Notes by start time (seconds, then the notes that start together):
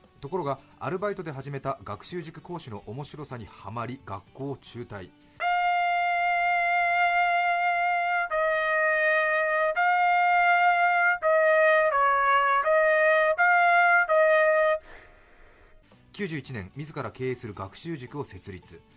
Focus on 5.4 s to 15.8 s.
5.40 F5
8.30 D#5
9.75 F5
11.21 D#5
11.91 C#5
12.64 D#5
13.37 F5
14.08 D#5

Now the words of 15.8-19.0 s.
91年自ら経営する学習塾を設立。